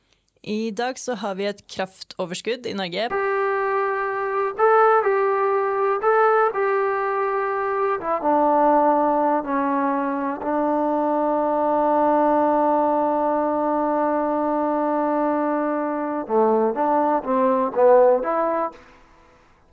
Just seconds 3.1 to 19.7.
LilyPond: \new Staff \with { instrumentName = "trombone" } { \time 4/4 \tempo 4 = 123 g'2. a'4 | g'2 a'4 g'4~ | g'2 e'8 d'4.~ | d'4 cis'2 d'4~ |
d'1~ | d'1~ | d'2. a4 | d'4 c'4 b4 e'4 | }